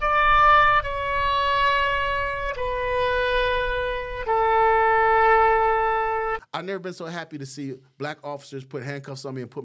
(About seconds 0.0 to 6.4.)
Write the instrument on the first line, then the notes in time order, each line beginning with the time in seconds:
oboe
0.00 D5
0.83 C#5
2.56 B4
4.26 A4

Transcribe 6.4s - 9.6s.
I've never been so happy to see black officers put handcuffs on me and put